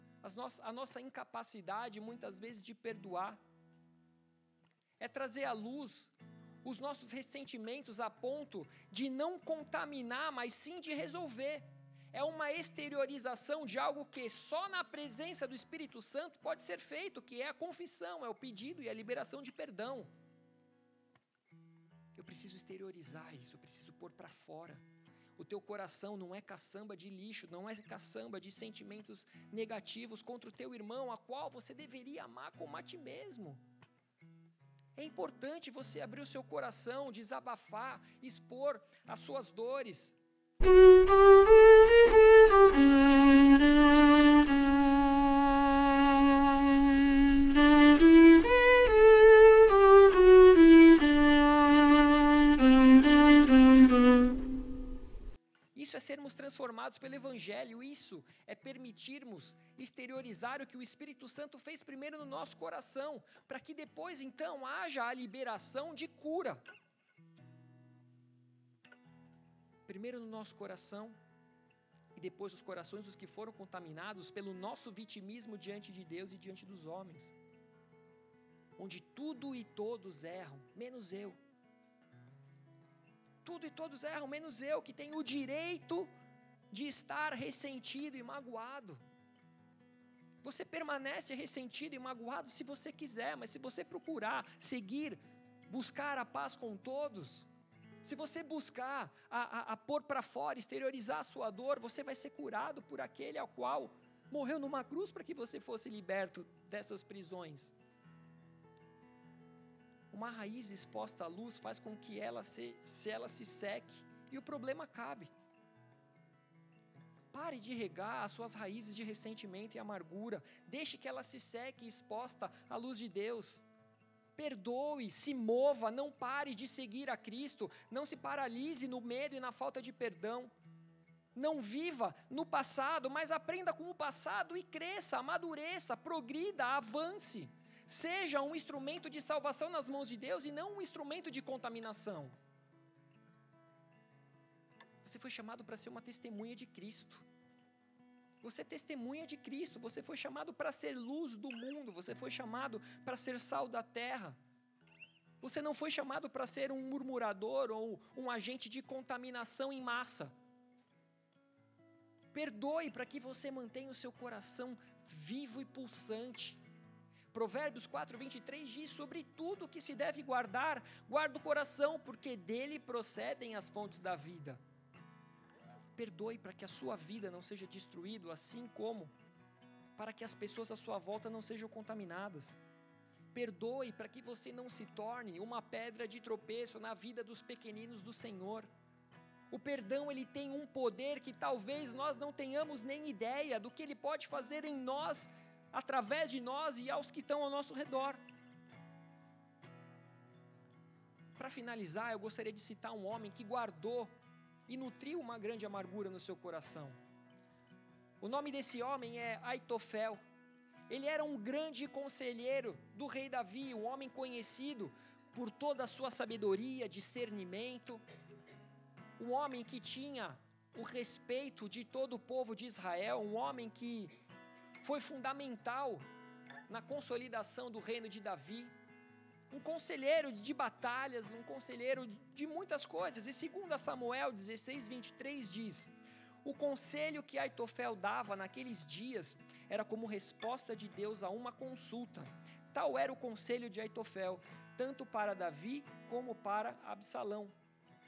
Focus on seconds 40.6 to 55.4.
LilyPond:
\new Staff \with { instrumentName = "viola" } { \time 4/4 \tempo 4 = 140 fis'4 g'4 a'4 ais'8 a'8~ | a'8 g'8 cis'2 d'4~ | d'4 cis'2.~ | cis'1~ |
cis'16 d'4 e'4 b'4 a'8.~ | a'4~ a'16 g'4 fis'4 e'8.~ | e'16 d'2.~ d'8. | c'4 d'4 c'4 b4 | }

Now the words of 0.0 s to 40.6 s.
as no a nossa incapacidade muitas vezes de perdoar. É trazer à luz os nossos ressentimentos a ponto de não contaminar, mas sim de resolver é uma exteriorização de algo que só na presença do Espírito Santo pode ser feito, que é a confissão, é o pedido e a liberação de perdão. Eu preciso exteriorizar isso, eu preciso pôr para fora. O teu coração não é caçamba de lixo, não é caçamba de sentimentos negativos contra o teu irmão, a qual você deveria amar como a ti mesmo. É importante você abrir o seu coração, desabafar, expor as suas dores